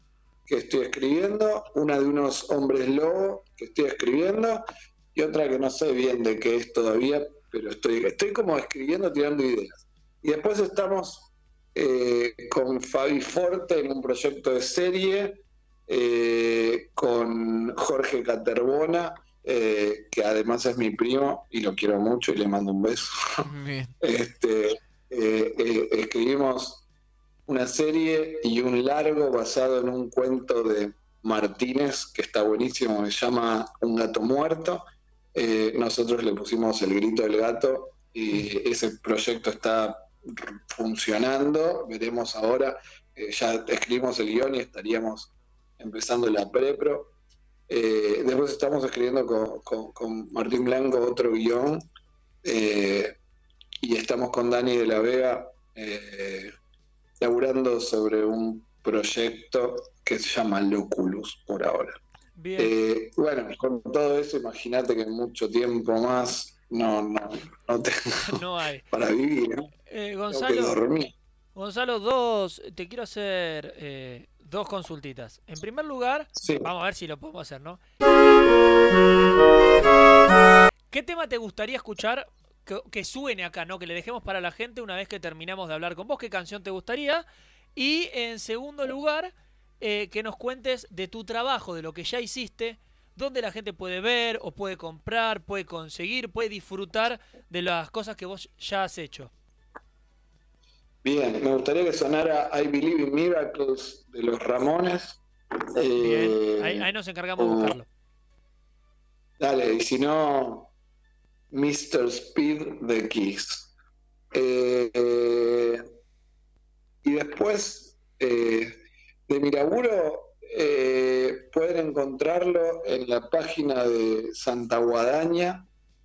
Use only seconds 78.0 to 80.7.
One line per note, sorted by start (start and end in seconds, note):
78.00 78.46 C#4
78.00 78.91 F4
78.00 78.44 G#4
78.00 79.36 C#5
78.44 78.89 A#3
78.44 79.58 A#4
78.89 79.35 F#3
78.89 79.80 F#4
79.36 79.81 D#3
79.36 79.82 D#5
79.59 79.82 C5
79.80 80.27 C#3
79.80 80.25 G#4
79.80 80.28 C#5
79.80 80.29 E5
80.27 80.69 F#3
80.27 80.69 A4
80.27 80.69 D#5
80.27 80.69 F#5